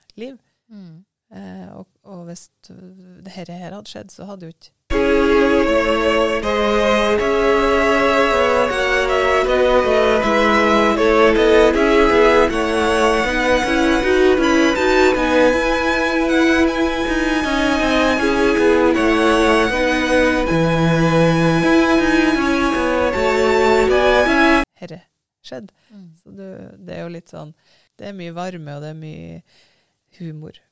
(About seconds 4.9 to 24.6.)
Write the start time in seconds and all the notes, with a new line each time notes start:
4.90 C#4 E4 G#4 C#5
5.66 A3 C#5
6.42 G#3 G#4 C5 D#5
7.18 C#4 C#5 E5
8.31 B3
8.69 A#3 F#4 F#5
9.09 E5
9.43 B3 B4 D#5
9.83 A3
10.22 G#3 E4 E5
10.96 A3 A4 C#5
11.35 B3 D#5
11.73 C#4 G#4 E5
12.10 B3
12.49 A3 C#5 F#5
13.24 B3 D#4 B4
13.64 C#4 E4
14.03 D#4 F#4
14.37 C#4 E4 B5
14.75 D#4 F#4 A5
15.15 B3 D#4 G#5
15.53 E4
16.28 F#5
16.67 G#5
17.07 D#4
17.42 C#4 D#4 D#5
17.80 C4
18.18 C#4 E4 G#4
18.58 B3
18.93 A3 C#5 F#5
19.69 B3 D#4 B4
20.46 E3 E4 G#5
21.62 E4
21.98 D#4
22.35 C#4 C#5
22.75 B3
23.12 A3 F#4 A5
23.87 B3 D5 G#5
24.25 C#4 E4 E5